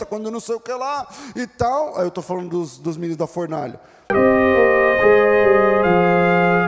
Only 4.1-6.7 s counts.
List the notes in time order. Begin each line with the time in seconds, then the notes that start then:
4.10 C4 G4 C5 D#5
4.54 A#3
5.00 G#3 G#4
5.42 G3
5.83 F3 F5